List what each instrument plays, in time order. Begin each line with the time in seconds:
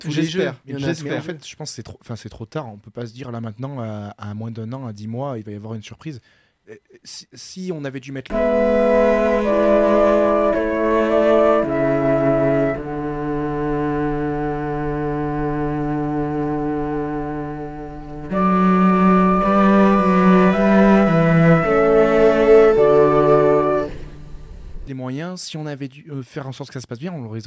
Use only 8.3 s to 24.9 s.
8.30 cello G#3, horn B3, viola B4, flute E5
9.43 horn E4, flute D5
10.53 cello A3, viola A4, flute C#5
11.08 flute D5
11.63 cello C#3, flute E5
12.76 cello D3, horn D4, flute F#5
18.30 cello F#3, flute D5
19.42 cello G3, viola B4
19.97 cello F#3
20.52 cello G3, flute E5
21.07 cello E3
21.63 cello A3, horn C#4, viola A4
22.76 cello D3, horn F#4, flute D5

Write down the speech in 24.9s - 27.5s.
les moyens, si on avait dû euh, faire en sorte que ça se passe bien, on l'aurait